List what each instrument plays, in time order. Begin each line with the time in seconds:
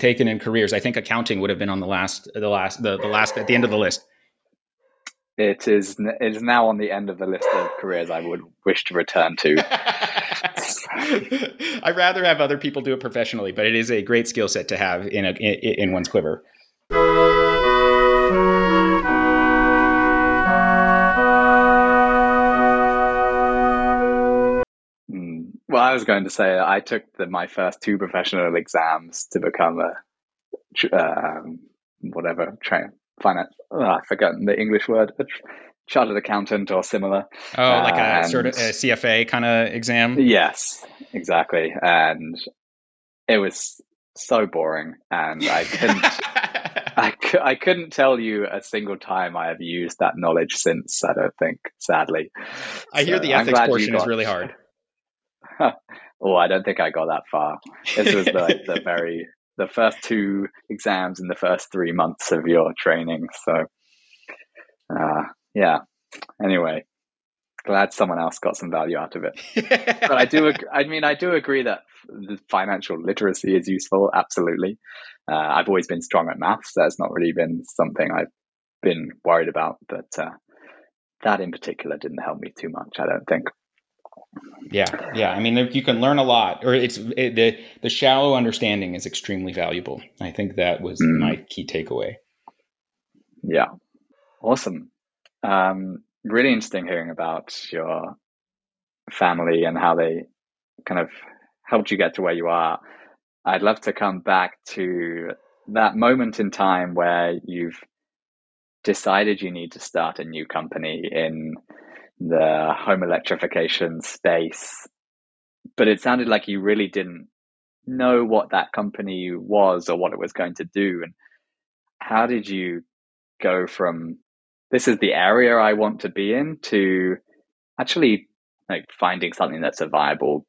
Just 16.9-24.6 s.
16.90 bassoon E3, clarinet G#4, oboe B4, flute E5
17.60 bassoon B3, clarinet F#4, flute D#5
18.29 bassoon F#3, oboe A#4, flute C#5
18.65 clarinet E4
19.01 bassoon B2, clarinet D#4, oboe F#4, flute B4
20.43 bassoon F#3, clarinet A#3, flute C#5
21.13 bassoon B3, clarinet B3, flute D#5
22.53 bassoon B2
23.98 flute B4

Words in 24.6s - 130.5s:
Mm. Well, I was going to say I took the, my first two professional exams to become a um, whatever train finance. Oh, I've forgotten the English word. A chartered accountant or similar. Oh, like a sort of a CFA kind of exam. Yes, exactly. And it was so boring, and I couldn't. I, I couldn't tell you a single time I have used that knowledge since. I don't think, sadly. I hear the ethics portion is really hard. Oh, I don't think I got that far. This was like the very the first two exams in the first three months of your training. So, uh, yeah. Anyway, glad someone else got some value out of it. But I do. Ag- I mean, I do agree that the financial literacy is useful. Absolutely. Uh, I've always been strong at maths. That's not really been something I've been worried about, but uh, that in particular didn't help me too much. I don't think. Yeah, yeah. I mean, you can learn a lot, or it's it, the the shallow understanding is extremely valuable. I think that was Mm. my key takeaway. Yeah. Awesome. Um, really interesting hearing about your family and how they kind of helped you get to where you are. I'd love to come back to that moment in time where you've decided you need to start a new company in the home electrification space, but it sounded like you really didn't know what that company was or what it was going to do. And how did you go from this is the area I want to be in to actually like finding something that's a viable